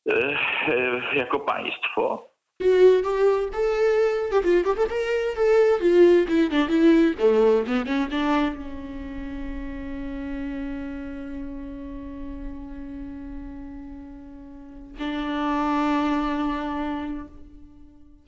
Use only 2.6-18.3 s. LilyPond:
\new Staff \with { instrumentName = "viola" } { \time 4/4 \tempo 4 = 131 fis'4 g'4 a'4.~ a'16 g'16 | f'8 g'16 a'16 ais'4 a'4 f'4 | e'8 d'8 e'4 a4 b8 cis'8 | d'4 cis'2.~ |
cis'1~ | cis'1~ | cis'2. d'4~ | d'1 | }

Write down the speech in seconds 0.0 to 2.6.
jako państwo.